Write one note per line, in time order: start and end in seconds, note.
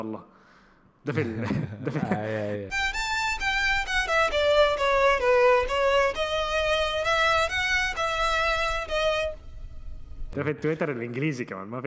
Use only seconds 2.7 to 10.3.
2.70 2.93 G5
2.93 3.38 A5
3.40 3.85 G5
3.87 4.07 F#5
4.07 4.30 E5
4.31 4.77 D5
4.77 5.20 C#5
5.20 5.65 B4
5.68 6.13 C#5
6.15 7.04 D#5
7.04 7.49 E5
7.49 7.94 F#5
7.96 8.87 E5
8.88 9.33 D#5